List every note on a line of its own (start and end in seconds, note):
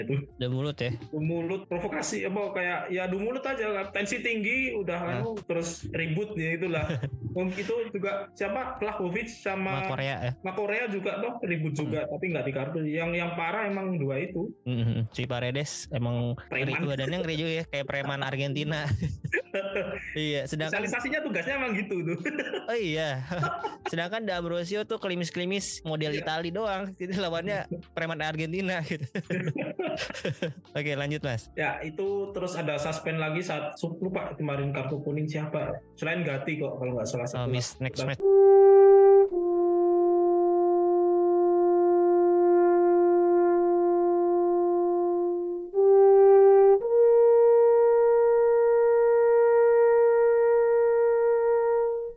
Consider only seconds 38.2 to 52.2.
38.20 39.27 G4
39.31 45.72 F4
45.72 46.80 G4
46.81 52.16 A#4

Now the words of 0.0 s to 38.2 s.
tuh. udah mulut ya. Adu mulut provokasi apa kayak ya adu mulut aja tensi tinggi udah Nah. anu, terus ribut ya itulah. Itu juga siapa Vlahovic Sama Korea ya. Korea juga toh ribut juga tapi nggak di kartu. Yang yang parah emang dua itu. Mhm. Si Paredes emang ngeri Preman. badannya ngeri juga ya kayak preman Argentina. iya, sedangkan Spesialisasinya tugasnya emang gitu tuh. oh iya. sedangkan D'Ambrosio tuh kelimis-kelimis model Iya. Itali doang. Jadi lawannya preman Argentina gitu. Oke, lanjut Mas. ya itu terus ada suspend lagi saat lupa kemarin kartu kuning siapa selain Gati kok kalau nggak salah Oh, Miss next match